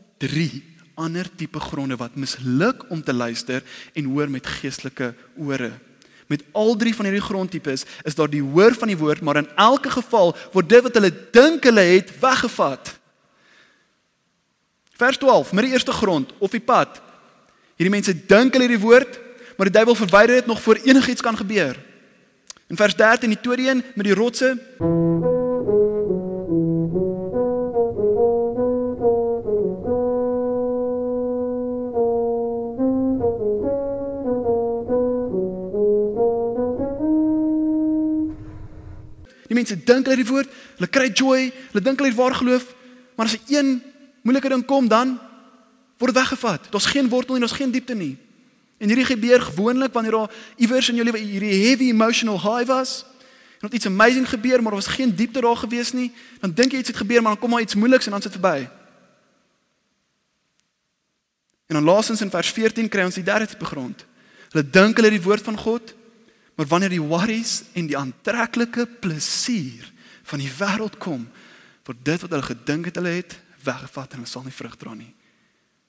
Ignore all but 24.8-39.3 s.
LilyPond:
\new Staff \with { instrumentName = "tuba" } { \time 4/4 \tempo 4 = 143 e4 b4 gis4 fis4 | e4 fis4 b4 ais8 gis8 | ais4 b4 ais4 gis8 fis8 | b1~ |
b4 ais2 c'4 | ais8 gis8 cis'4. b8 ais4 | b4 fis4 gis4 ais4 | b8 cis'8 dis'2. | }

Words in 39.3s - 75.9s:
die mense dink hulle die woord, hulle kry joy, hulle dink hulle het waar geloof, maar as 'n een moeilike ding kom dan word weggevat. Daar's geen wortel en daar's geen diepte nie. En hierdie gebeur gewoonlik wanneer daar iewers in jou lewe hierdie heavy emotional high was. En iets amazing gebeur, maar daar was geen diepte daar gewees nie. Dan dink jy iets het gebeur, maar dan kom maar iets moeiliks en dan sit dit verby. En dan laasens in vers 14 kry ons die derde tipe grond. Hulle dink hulle die woord van God, maar wanneer die worries en die aantreklike plesier van die wêreld kom, word dit wat hulle gedink het hulle het weggevat en hulle sal nie vrug dra nie.